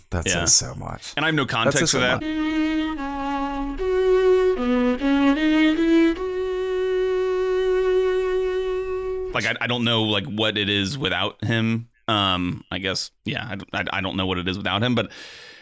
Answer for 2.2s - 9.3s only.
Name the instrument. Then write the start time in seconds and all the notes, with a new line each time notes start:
viola
2.20 D#4
2.96 C#4
3.79 F#4
4.56 B3
5.00 C#4
5.36 D#4
5.76 E4
6.15 F#4